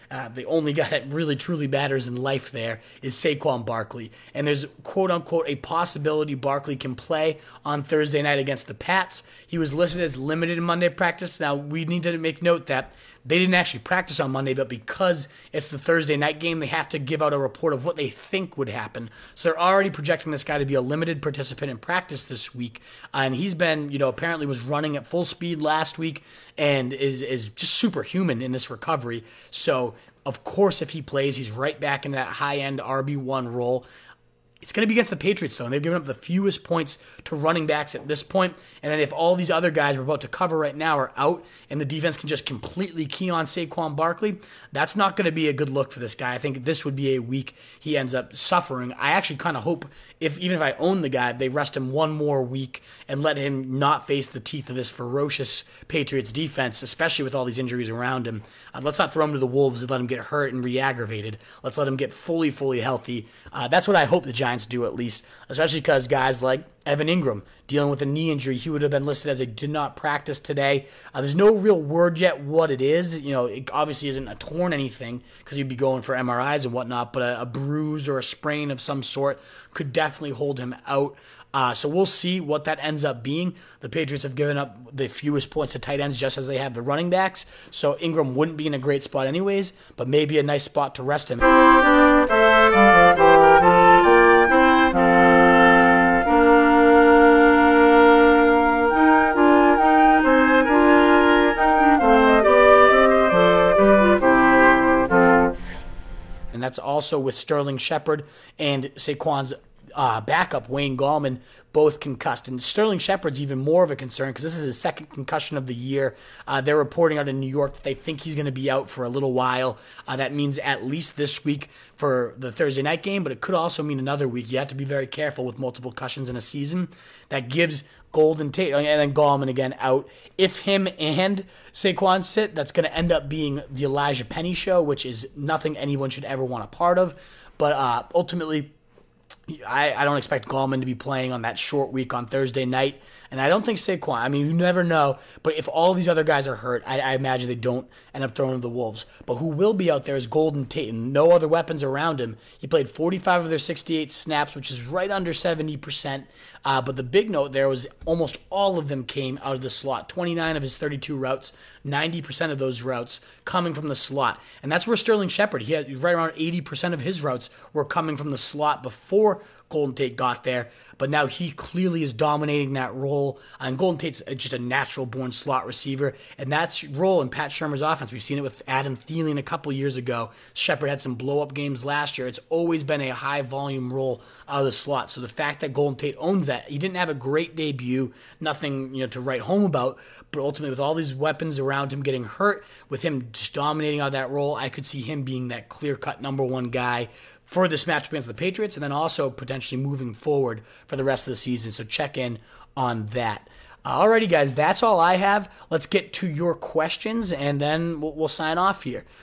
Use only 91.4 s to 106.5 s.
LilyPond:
<<
  \new Staff \with { instrumentName = "flute" } { \time 4/4 \tempo 4 = 136 c''4 d''4 e''4 f''4 | g''4 a''4 g''2 | f''1~ | f''1~ |
f''4 g''4 gis''4 g''4 | gis''2. g''4 | f''8 dis''8 d''4 dis''4 d''4~ | d''4 c''2 a'4 | }
  \new Staff \with { instrumentName = "oboe" } { \time 4/4 g'2 c''4 d''4 | c''8 ais'8 a'4 d''4 c''4 | a'2. ais'4~ | ais'1~ |
ais'1 | c''4 ais'2. | c''4 d''4. c''4. | b'4 g'2 f'4 | }
  \new Staff \with { instrumentName = "clarinet" } { \time 4/4 e'4 d'4 a'2 | g'4 f'2 e'4 | c'2. d'4~ | d'1~ |
d'4 dis'4 f'4 dis'4~ | dis'4 f'2 dis'8 d'8 | c'4 g'2 a'4 | g'8 f'8 e'2 c'4 | }
  \new Staff \with { instrumentName = "bassoon" } { \time 4/4 c'4 b4 a4 g8 f8 | e4 f4 ais4 c'4 | f2. ais4~ | ais1~ |
ais4 dis'4 d'4 dis'4 | c'4 d'2 dis'4 | a4 b4 c'4 f4 | g4 c2 f4 | }
>>